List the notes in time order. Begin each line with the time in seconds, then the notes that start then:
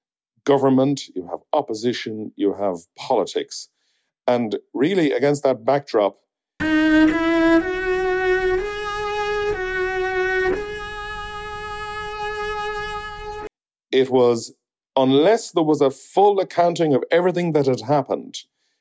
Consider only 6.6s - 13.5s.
6.60 D#4
7.11 E4
7.60 F#4
8.58 G#4
9.53 F#4
10.53 G#4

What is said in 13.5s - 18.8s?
it was unless there was a full accounting of everything that had happened